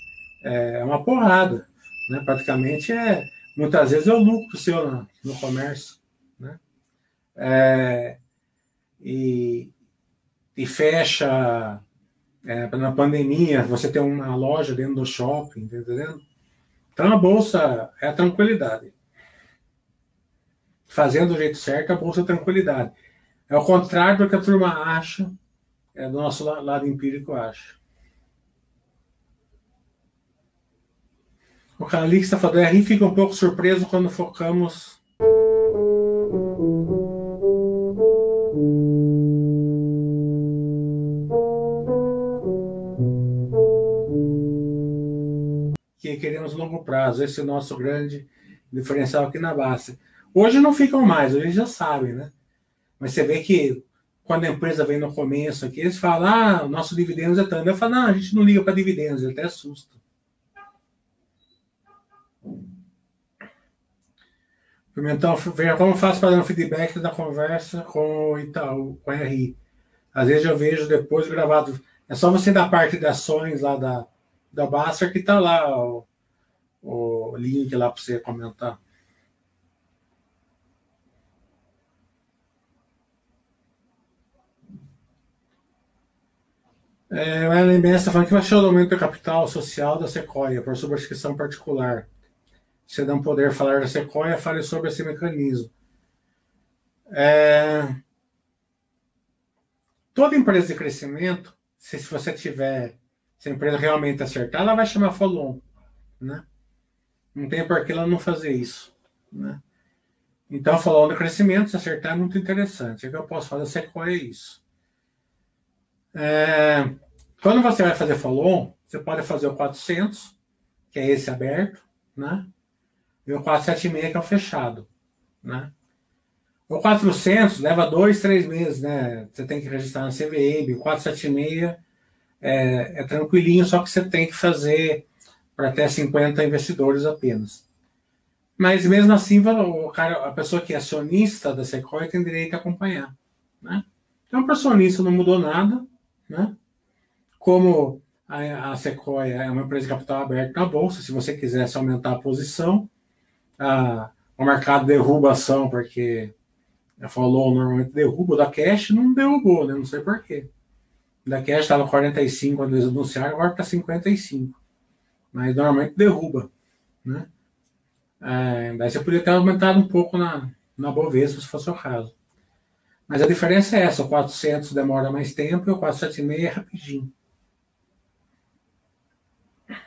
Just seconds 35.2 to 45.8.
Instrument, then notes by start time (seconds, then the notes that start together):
tuba
35.20 A3
35.72 G#3
36.31 F#3
36.58 E3
36.88 F#3
37.40 G3
37.97 A3
38.52 D3
41.30 A#3
41.86 B3
42.43 F#3
42.98 B2
43.52 A3
44.07 D3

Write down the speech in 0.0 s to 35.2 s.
É uma porrada. Né? Praticamente é. Muitas vezes é o lucro seu no, no comércio. Né? É, e, e fecha. É, na pandemia, você tem uma loja dentro do shopping, tá entendendo? Então a bolsa é a tranquilidade fazendo do jeito certo, a bolsa tranquilidade. É o contrário do que a turma acha é do nosso lado empírico, eu acho. O Calix está falando, a fica um pouco surpreso quando focamos